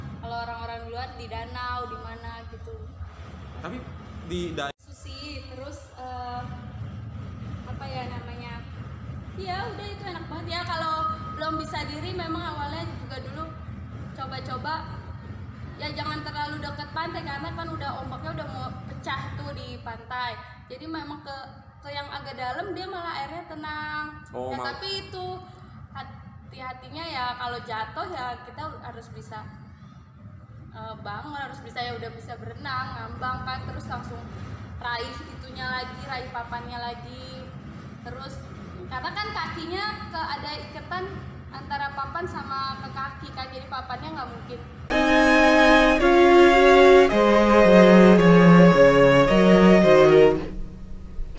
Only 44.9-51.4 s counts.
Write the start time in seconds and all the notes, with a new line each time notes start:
44.90 C4 D#4 D#5 G#5
45.99 C#4 F4 C#5 F5
46.54 F#4
47.08 G#3 G#4 C5 D#5
47.64 F#3
48.17 F3 C#5
48.74 C#3
49.27 F#3 A#4 D#5
49.82 D#3 F#4 C5
50.08 A#4